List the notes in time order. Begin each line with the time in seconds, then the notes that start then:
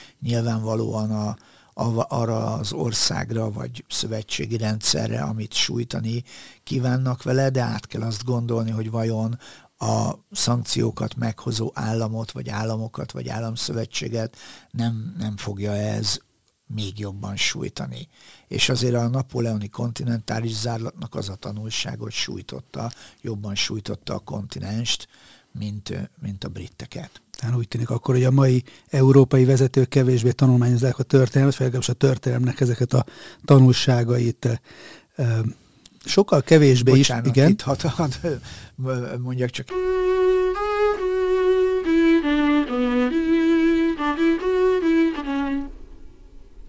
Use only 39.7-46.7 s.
39.70 F#4
40.55 G#4
40.98 F#4
41.84 E4
42.22 D4
42.68 B3
43.11 E4
43.97 D4
44.17 E4
44.40 F#4
44.81 E4
45.15 D4
45.23 C#4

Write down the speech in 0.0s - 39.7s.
nyilvánvalóan a, arra az országra vagy szövetségi rendszerre, amit sújtani kívánnak vele, de át kell azt gondolni, hogy vajon a szankciókat meghozó államot, vagy államokat, vagy államszövetséget nem, nem fogja ez még jobban sújtani. És azért a napoleoni kontinentális zárlatnak az a tanulság, hogy sújtotta, jobban sújtotta a kontinenst, mint, mint a britteket. Tehát úgy tűnik akkor, hogy a mai európai vezetők kevésbé tanulmányozzák a történelmet, vagy legalábbis a történelmnek ezeket a tanulságait sokkal kevésbé Bocsánat, is. Igen. Itt hat, hat, mondjak csak